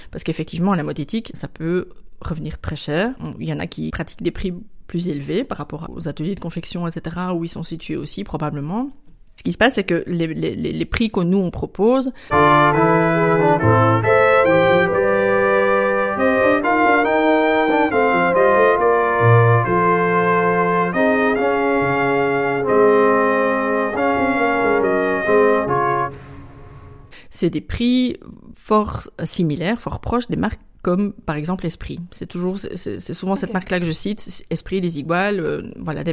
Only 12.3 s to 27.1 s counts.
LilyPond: <<
  \new Staff \with { instrumentName = "trumpet" } { \time 4/4 \tempo 4 = 139 d''4 b'2 a'4 | e''4 g''4 d''2~ | d''4 dis''4 f''4 g''4~ | g''4 f''4 dis''4 d''4~ |
d''4 c''2. | dis''4 f''2. | dis''2. f''4~ | f''4 dis''2 cis''4 | }
  \new Staff \with { instrumentName = "horn" } { \time 4/4 a'2 gis'4 e'4 | c''2 b'2~ | b'4 c''4 ais'2~ | ais'4 c''2 ais'4~ |
ais'4 a'2. | gis'1~ | gis'1 | ais'2 gis'2 | }
  \new Staff \with { instrumentName = "trombone" } { \time 4/4 f'4 e'4. d'8 c'4 | a'4 g'2.~ | g'2 f'4 dis'4~ | dis'8 d'8 c'4 f'2~ |
f'1 | dis'4 cis'2. | c'2. cis'4~ | cis'2 c'4 f'4 | }
  \new Staff \with { instrumentName = "tuba" } { \time 4/4 d4 e2 a,4 | a4 e8 f8 g2~ | g4 c'8 d'8 dis'8 d'8 dis'4~ | dis'4 a8 f8 g8 a8 ais4 |
ais,4 f2. | c'4 cis'4 cis2 | gis2. cis'8 c'8 | ais8 gis8 fis4 gis4 cis4 | }
>>